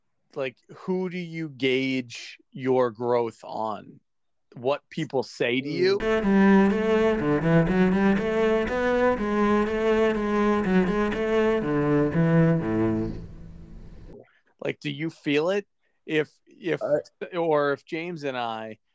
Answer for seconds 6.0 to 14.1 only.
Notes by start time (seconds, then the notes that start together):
6.00 A3
6.23 G3
6.70 A3
7.20 D3
7.42 E3
7.68 F#3
7.92 G3
8.18 A3
8.68 B3
9.18 G#3
9.67 A3
10.15 G#3
10.65 F#3
10.87 G#3
11.13 A3
11.62 D3
12.14 E3
12.60 A2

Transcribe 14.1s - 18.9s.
Hmm. Like, do you feel it? If if or if James and I